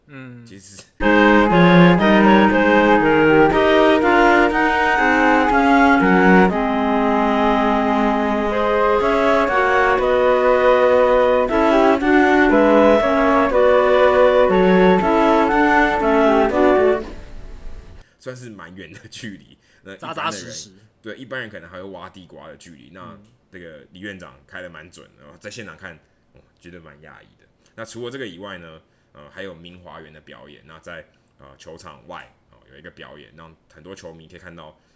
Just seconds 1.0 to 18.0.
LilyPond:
<<
  \new Staff \with { instrumentName = "clarinet" } { \time 4/4 \tempo 4 = 120 c''4 cis''4 dis''8 cis''8 c''4 | ais'4 dis''4 f''4 fis''4~ | fis''4 f''4 fis''4 dis''4~ | dis''1 |
e''4 fis''4 dis''2~ | dis''4 e''4 fis''4 e''4~ | e''4 d''2 cis''4 | e''4 fis''4 e''4 d''4 | }
  \new Staff \with { instrumentName = "flute" } { \time 4/4 gis'2 ais'4 gis'4~ | gis'8 g'8 ais'2. | gis'2 ais'4 gis'4~ | gis'2. c''4 |
cis''2 b'2~ | b'4 a'8 g'8 fis'4 b'4 | cis''4 b'2 a'4~ | a'2~ a'8 g'8 fis'4 | }
  \new Staff \with { instrumentName = "clarinet" } { \time 4/4 dis'4 f'4 dis'2~ | dis'4 g'4 f'4 dis'4~ | dis'4 cis'2 c'4~ | c'2. gis'4~ |
gis'4 fis'2.~ | fis'4 e'4 d'2 | cis'4 fis'2. | e'4 d'4 cis'4 d'8 fis'8 | }
  \new Staff \with { instrumentName = "cello" } { \time 4/4 gis4 f4 g4 gis4 | dis4 dis'4 d'4 dis'4 | c'4 cis'4 fis4 gis4~ | gis1 |
cis'4 ais4 b2~ | b4 cis'4 d'4 gis4 | ais4 b2 fis4 | cis'4 d'4 a4 b8 a8 | }
>>